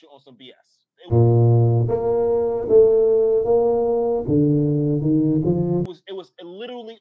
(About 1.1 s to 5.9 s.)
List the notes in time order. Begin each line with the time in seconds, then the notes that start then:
1.10 A#2
1.88 A#3
2.68 A3
3.45 A#3
4.27 D3
5.01 D#3
5.45 F3